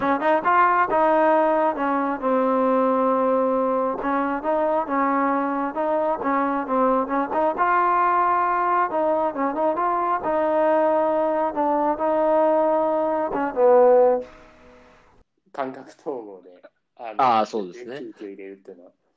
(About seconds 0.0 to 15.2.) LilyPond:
\new Staff \with { instrumentName = "trombone" } { \time 4/4 \tempo 4 = 135 cis'8 dis'8 f'4 dis'2 | cis'4 c'2.~ | c'4 cis'4 dis'4 cis'4~ | cis'4 dis'4 cis'4 c'4 |
cis'8 dis'8 f'2. | dis'4 cis'8 dis'8 f'4 dis'4~ | dis'2 d'4 dis'4~ | dis'2 cis'8 b4. | }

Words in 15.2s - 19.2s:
感覚統合であのあーそうですね。空気を入れるっていうのは。